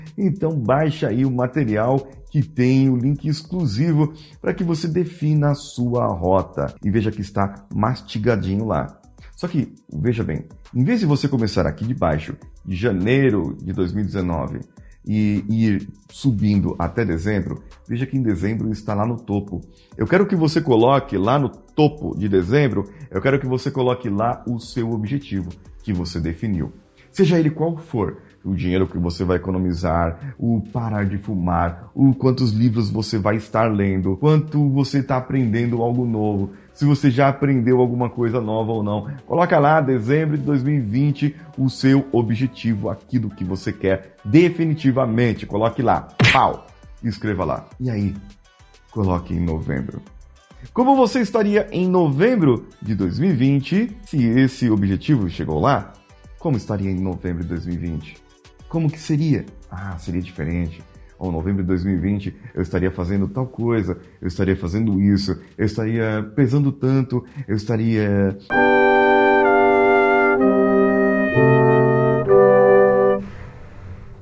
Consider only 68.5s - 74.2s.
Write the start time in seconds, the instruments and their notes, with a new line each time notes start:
68.50 tuba B3, trombone D4, horn G4, trumpet G5
69.44 trumpet F5
70.37 trombone G3, tuba C4, trumpet D#5
71.31 tuba C3, trombone A3, horn F#4
72.25 tuba G3, trombone B3, horn G4, trumpet D5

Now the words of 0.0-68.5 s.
Então baixa aí o material que tem o link exclusivo para que você defina a sua rota. E veja que está mastigadinho lá. Só que, veja bem, em vez de você começar aqui de baixo, de janeiro de 2019, e ir subindo até dezembro, veja que em dezembro está lá no topo. Eu quero que você coloque lá no topo de dezembro, eu quero que você coloque lá o seu objetivo que você definiu. Seja ele qual for, o dinheiro que você vai economizar, o parar de fumar, o quantos livros você vai estar lendo, quanto você está aprendendo algo novo, se você já aprendeu alguma coisa nova ou não. Coloca lá, dezembro de 2020, o seu objetivo, aquilo que você quer definitivamente. Coloque lá, pau, escreva lá. E aí, coloque em novembro. Como você estaria em novembro de 2020 se esse objetivo chegou lá? Como estaria em novembro de 2020? Como que seria? Ah, seria diferente ou novembro de 2020 eu estaria fazendo tal coisa, eu estaria fazendo isso, eu estaria pesando tanto, eu estaria